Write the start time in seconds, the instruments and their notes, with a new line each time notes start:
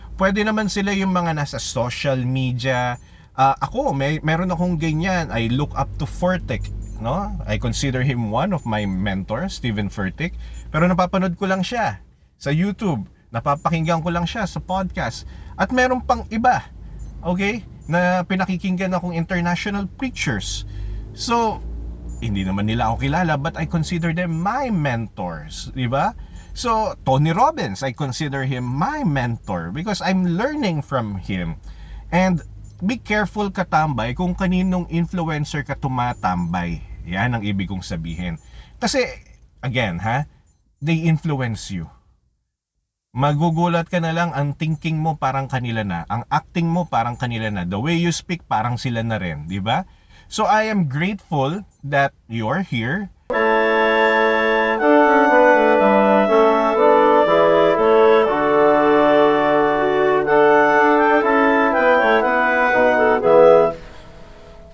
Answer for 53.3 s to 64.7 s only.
53.30 bassoon A3, trombone E4, clarinet C#5 A5
54.78 trombone D4, bassoon D4, clarinet A4 F#5
55.06 bassoon C#4
55.29 bassoon B3, clarinet B4
55.53 bassoon A3
55.78 bassoon G3, clarinet E5
56.27 bassoon A3, trombone C#4, clarinet A4
56.74 bassoon B3, trombone D4, clarinet D5
57.25 bassoon E3, trombone E4, clarinet G#4
57.74 bassoon A3, clarinet A4 C#5
58.23 bassoon D3, trombone F#4, clarinet D5
59.76 clarinet F#4
60.25 trombone D4, clarinet A4 F#5
60.77 bassoon D4
60.97 clarinet G5
61.21 bassoon C#4, trombone E4, clarinet A5
61.71 bassoon B3, clarinet B4 G5
61.97 bassoon A3, clarinet C#5
62.21 bassoon B3, clarinet B4 F#5
62.72 bassoon B2, trombone D#4
62.97 clarinet A4
63.19 bassoon E3, trombone B3, clarinet G#4 E5